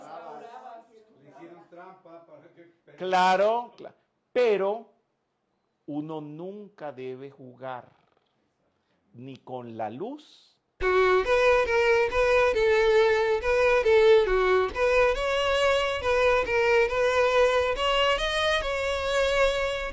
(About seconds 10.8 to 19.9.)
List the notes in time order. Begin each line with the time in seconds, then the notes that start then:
10.81 F#4
11.24 B4
11.65 A#4
12.10 B4
12.54 A4
13.41 B4
13.83 A4
14.26 F#4
14.75 B4
15.14 C#5
16.01 B4
16.46 A#4
16.88 B4
17.76 C#5
18.18 D#5
18.61 C#5